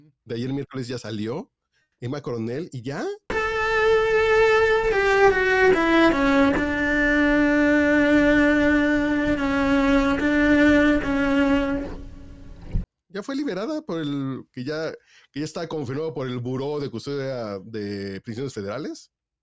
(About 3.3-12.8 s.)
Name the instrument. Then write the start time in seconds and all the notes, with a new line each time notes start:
cello
3.30 A4
4.92 G4
5.30 F#4
5.74 E4
6.12 C#4
6.57 D4
9.37 C#4
10.19 D4
11.03 C#4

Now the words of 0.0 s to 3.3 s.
De ayer miércoles ya salió Emma Coronel y ya,